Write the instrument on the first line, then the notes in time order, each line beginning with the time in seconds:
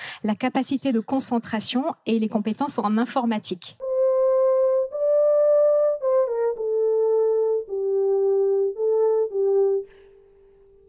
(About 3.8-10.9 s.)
horn
3.80 C5
4.91 D5
6.00 C5
6.27 A#4
6.56 A4
7.68 G4
8.75 A4
9.30 G4